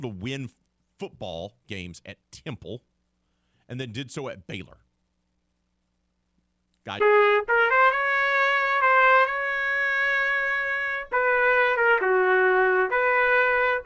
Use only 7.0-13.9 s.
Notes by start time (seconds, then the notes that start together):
7.00 G#4
7.48 A#4
7.70 C5
7.91 C#5
8.81 C5
9.26 C#5
11.12 B4
11.76 A#4
12.01 F#4
12.90 B4